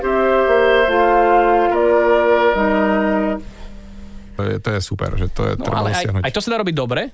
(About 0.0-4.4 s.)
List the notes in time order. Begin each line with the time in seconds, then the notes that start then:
0.00 C4 G4 C5 E5
0.47 A#3
0.87 A3 F4 F5
1.70 A#3 A#4 D5
2.54 G3 D#4 D#5